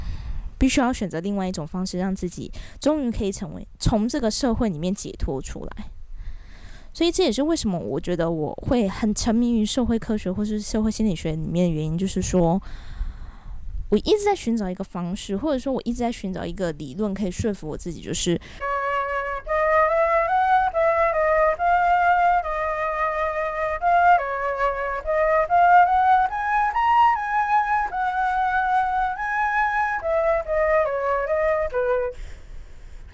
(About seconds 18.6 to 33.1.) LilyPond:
\new Staff \with { instrumentName = "flute" } { \time 4/4 \tempo 4 = 142 cis''2 dis''4 e''4 | fis''4 e''4 dis''4 f''4~ | f''4 dis''2.~ | dis''16 f''4 cis''2 dis''8.~ |
dis''16 f''4 fis''4 gis''4 ais''8.~ | ais''16 gis''4.~ gis''16 fis''2~ | fis''4 gis''2 e''4 | dis''4 cis''4 dis''4 b'4 | }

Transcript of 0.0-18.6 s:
必须要选择另外一种方式，让自己终于可以成为从这个社会里面解脱出来。所以这也是为什么我觉得我会很沉迷于社会科学或是社会心理学里面的原因，就是说我一直在寻找一个方式，或者说我一直在寻找一个理论，可以说服我自己，就是